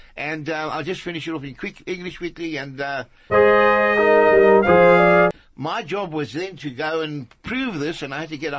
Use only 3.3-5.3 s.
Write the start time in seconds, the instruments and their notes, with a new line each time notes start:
3.30 tuba G#3, trombone G#4, horn C5, trumpet D#5
3.97 trombone D#4, horn A#4
4.30 tuba G3
4.62 tuba F3, trombone G#4, horn C5, trumpet F5
4.97 horn D5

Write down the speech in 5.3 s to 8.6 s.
my job was then to go and prove this, and I had to get a